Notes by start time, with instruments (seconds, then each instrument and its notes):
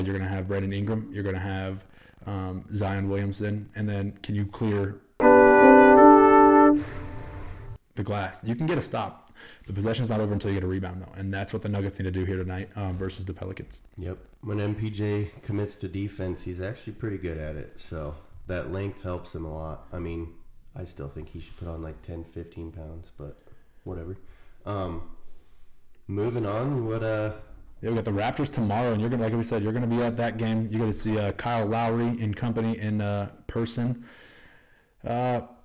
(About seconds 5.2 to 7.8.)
5.20 tuba B3, trombone D4, horn G4, trumpet B4
5.61 tuba C4
5.96 tuba D4, trumpet A4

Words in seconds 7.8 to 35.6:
the glass? You can get a stop. The possession's not over until you get a rebound though, and that's what the Nuggets need to do here tonight um, versus the Pelicans. Yep. When MPJ commits to defense, he's actually pretty good at it. So that length helps him a lot. I mean, I still think he should put on like 10, 15 pounds, but whatever. Um, moving on, what uh We got the Raptors tomorrow, and you're gonna, like we said, you're gonna be at that game. You're gonna see uh, Kyle Lowry in company in uh, person. Uh,